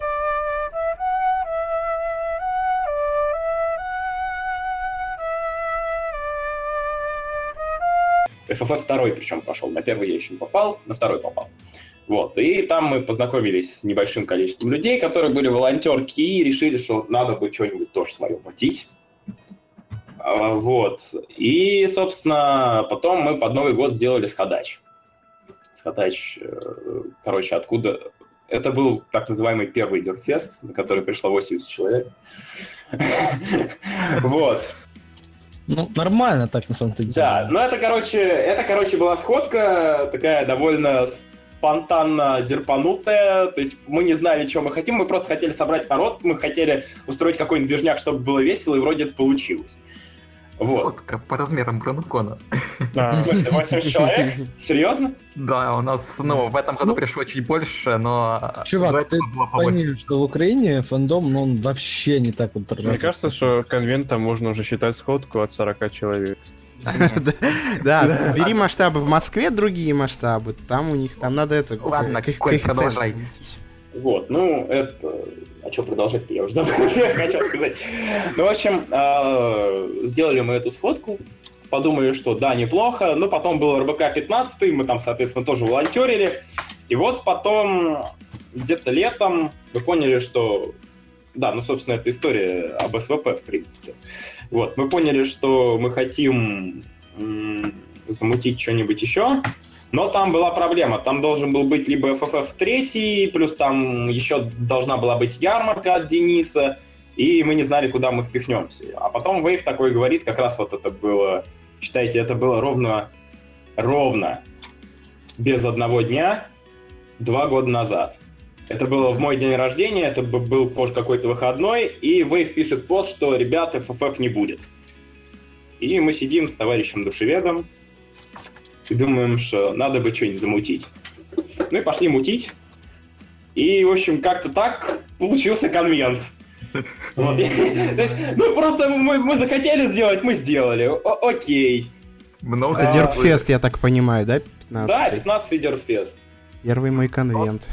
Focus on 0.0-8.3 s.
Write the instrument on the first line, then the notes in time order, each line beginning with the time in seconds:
flute
0.00 D5
0.72 E5
0.97 F#5
1.44 E5
2.39 F#5
2.86 D5
3.32 E5
3.77 F#5
5.17 E5
6.12 D5
7.55 D#5
7.79 F5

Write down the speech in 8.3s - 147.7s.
FFF второй причем пошел, на первый я еще не попал, на второй попал. Вот, и там мы познакомились с небольшим количеством людей, которые были волонтерки, и решили, что надо бы что-нибудь тоже свое мутить. А, Вот. И, собственно, потом мы под Новый год сделали сходач. Сходач, э, короче, откуда... Это был так называемый первый Дюрфест, на который пришло 80 человек. Вот. Ну, нормально так, на самом-то деле. Да, ну это, короче, это, короче, была сходка такая довольно спонтанно дерпанутая, то есть мы не знали, чего мы хотим, мы просто хотели собрать народ, мы хотели устроить какой-нибудь движняк, чтобы было весело, и вроде это получилось. Вот. Фотка по размерам Бронукона. А, смысле, 80 человек? Серьезно? Да, у нас, ну, в этом году Ну, пришло чуть больше, но... Чувак, ты было по 8. Пойми, что в Украине фандом, ну, он вообще не так вот Мне кажется, что конвентом можно уже считать сходку от 40 человек. Да. Да, бери масштабы в Москве, другие масштабы. Там у них, там надо это... Ладно, ко- Коль, продолжай. Вот, ну, это... А что продолжать-то, я уже забыл, что я хотел сказать. Ну, в общем, э, сделали мы эту сходку, подумали, что да, неплохо, но потом был РБК 15, мы там, соответственно, тоже волонтерили, и вот потом, где-то летом, мы поняли, что... Да, ну, собственно, это история об СВП, в принципе. Вот, мы поняли, что мы хотим замутить что-нибудь еще, но там была проблема. Там должен был быть либо FFF 3, плюс там еще должна была быть ярмарка от Дениса, и мы не знали, куда мы впихнемся. А потом Вейв такой говорит, как раз вот это было, считайте, это было ровно, ровно, без одного дня, два года назад. Это было в мой день рождения, это был позже какой-то выходной, и Вейв пишет пост, что, ребят, FFF не будет. И мы сидим с товарищем душеведом, и думаем, что надо бы что-нибудь замутить. Ну и пошли мутить. И, в общем, как-то так получился конвент. Вот. То есть, ну, просто мы, мы захотели сделать, мы сделали. О- окей. Много Это А, Дерпфест, я так понимаю, да? 15 Да, 15-й Дерфест. Первый мой конвент.